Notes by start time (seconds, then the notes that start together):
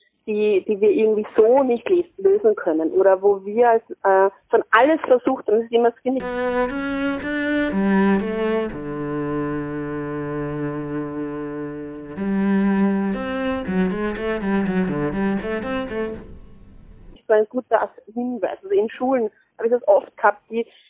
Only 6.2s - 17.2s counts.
6.20 B3
6.69 C#4
7.22 D4
7.71 G3
8.19 A3
8.72 D3
12.16 G3
13.14 C4
13.67 F#3
13.90 G#3
14.17 A3
14.41 G3
14.66 F#3
14.88 D3
15.13 G3
15.42 A3
15.62 C4
15.89 A3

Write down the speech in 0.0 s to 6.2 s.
die, die wir irgendwie so nicht lösen können oder wo wir als, äh, schon alles versucht und das ist immer, finde